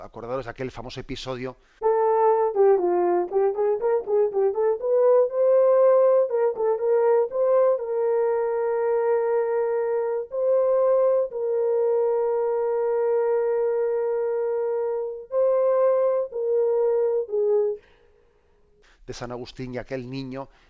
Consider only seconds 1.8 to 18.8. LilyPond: \new Staff \with { instrumentName = "horn" } { \time 4/4 \tempo 4 = 120 a'4. g'8 f'4 g'8 gis'8 | ais'8 gis'8 g'8 a'8 b'4 c''4~ | c''4 ais'8 a'8 ais'4 c''4 | ais'1~ |
ais'4 c''2 ais'4~ | ais'1~ | ais'2. c''4~ | c''4 ais'2 gis'4 | }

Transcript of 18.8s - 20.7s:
de San Agustín y aquel niño